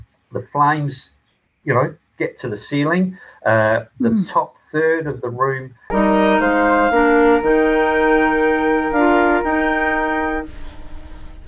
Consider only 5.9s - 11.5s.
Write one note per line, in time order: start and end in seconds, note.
5.90 6.39 G3
5.90 6.91 D#4
5.90 6.40 A#4
5.90 6.40 D#5
6.39 6.90 G#3
6.39 6.91 C5
6.39 7.40 F5
6.90 7.41 A#3
6.90 7.42 D4
6.90 10.47 A#4
7.42 8.91 D#3
7.42 8.95 D#4
7.42 8.91 G5
8.91 9.41 D4
8.91 9.45 F4
8.91 9.42 F5
9.43 10.44 D#4
9.43 10.46 D#4
9.43 10.44 G5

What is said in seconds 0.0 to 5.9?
the flames, you know, get to the ceiling. Uh, the mm. top third of the room